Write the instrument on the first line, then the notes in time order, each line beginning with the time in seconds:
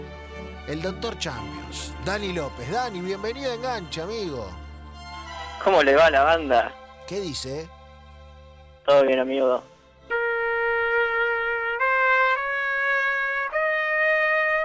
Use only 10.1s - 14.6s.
trumpet
10.10 A#4
11.79 C5
12.35 C#5
13.52 D#5